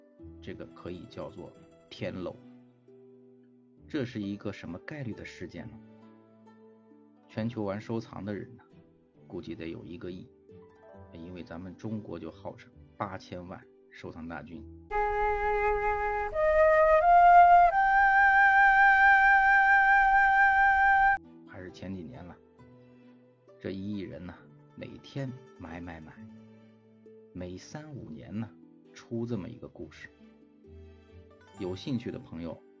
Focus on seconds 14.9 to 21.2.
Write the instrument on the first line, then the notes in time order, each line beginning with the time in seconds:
flute
14.90 G#4
16.31 D#5
17.01 F5
17.70 G5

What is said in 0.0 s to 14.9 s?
这个可以叫做天漏。这是一个什么概率的事件呢？全球玩收藏的人呢，估计得有一个亿，因为咱们中国就号称八千万收藏大军，